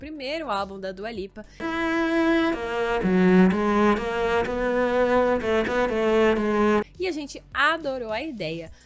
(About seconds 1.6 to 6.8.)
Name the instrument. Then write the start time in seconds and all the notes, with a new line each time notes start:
cello
1.60 E4
2.53 A#3
3.03 F#3
3.51 G#3
3.97 A#3
4.45 B3
5.41 A3
5.67 B3
5.89 A3
6.37 G#3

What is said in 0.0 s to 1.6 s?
primeiro álbum da Dua Lipa